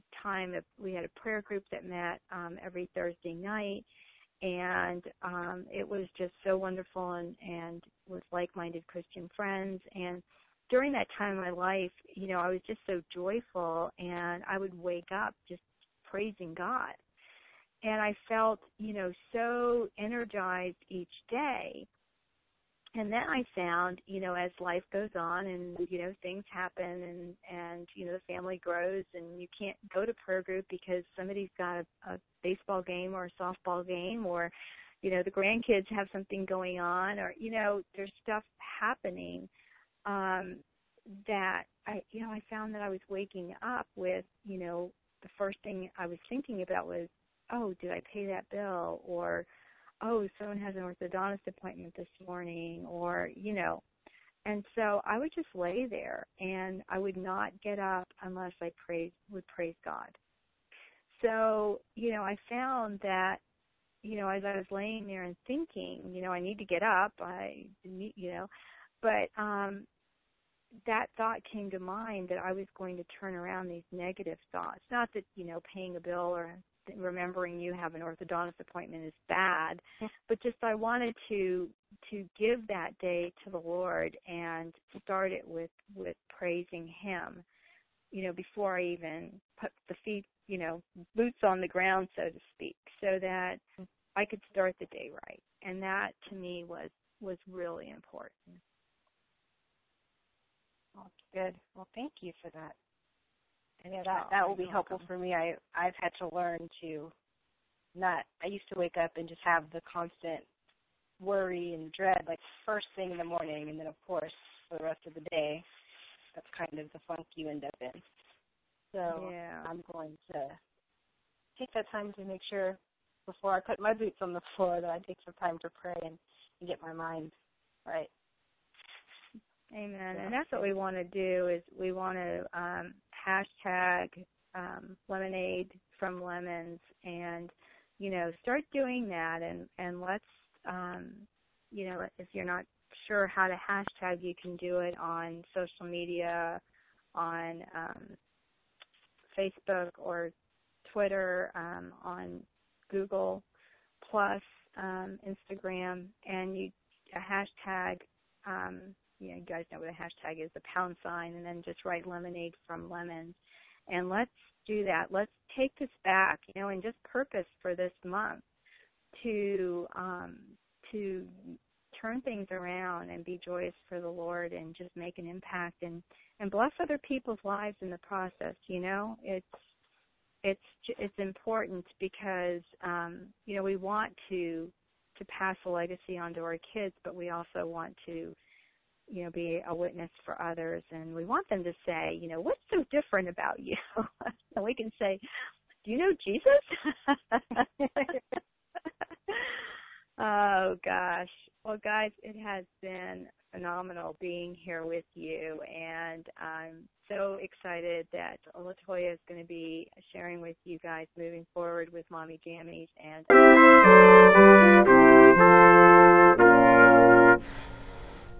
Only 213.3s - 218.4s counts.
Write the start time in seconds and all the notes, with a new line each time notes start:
213.30 C4 E4 G4 E5
213.55 C5
213.83 F#3 A4 D5
214.33 G3 G4 B4
214.60 F4
214.85 C3 E4 G4 C5
215.35 F3 F4 A4
216.35 A#2 C#4 F4 A#4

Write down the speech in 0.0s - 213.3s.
time. That we had a prayer group that met um, every Thursday night, and um, it was just so wonderful and and with like-minded Christian friends. And during that time in my life, you know, I was just so joyful, and I would wake up just praising God. And I felt, you know, so energized each day and then I found, you know, as life goes on and you know things happen and and you know the family grows and you can't go to prayer group because somebody's got a, a baseball game or a softball game or you know the grandkids have something going on or you know there's stuff happening um that I you know I found that I was waking up with you know the first thing I was thinking about was oh did I pay that bill? Or oh, someone has an orthodontist appointment this morning, or, you know. And so I would just lay there and I would not get up unless I praise, would praise God. So, you know, I found that, you know, as I was laying there and thinking, you know, I need to get up, I, you know, but, um, that thought came to mind that I was going to turn around these negative thoughts. Not that, you know, paying a bill or remembering you have an orthodontist appointment is bad, but just I wanted to to give that day to the Lord and start it with with praising him. You know, before I even put the feet, you know, boots on the ground so to speak, so that mm-hmm. I could start the day right. And that to me was was really important. Well, good. Well, thank you for that. And yeah, that that will be helpful for me. I I've had to learn to not. I used to wake up and just have the constant worry and dread, like first thing in the morning, and then of course for the rest of the day. That's kind of the funk you end up in. So yeah. I'm going to take that time to make sure before I put my boots on the floor that I take some time to pray and, and get my mind right. Amen. And that's what we want to do is we want to um, hashtag um, lemonade from lemons and you know start doing that and and let's um, you know if you're not sure how to hashtag you can do it on social media on um, Facebook or Twitter um, on Google plus um, Instagram and you a hashtag um, you know, you guys know what a hashtag is, the pound sign, and then just write lemonade from lemons. And let's do that. Let's take this back, you know, and just purpose for this month to um to turn things around and be joyous for the Lord and just make an impact and and bless other people's lives in the process, you know? It's it's it's important because um you know, we want to to pass a legacy on to our kids, but we also want to you know, be a witness for others. And we want them to say, you know, what's so different about you? and we can say, do you know Jesus? oh gosh. Well guys, it has been phenomenal being here with you and I'm so excited that Latoya is going to be sharing with you guys moving forward with Mommy Jammies and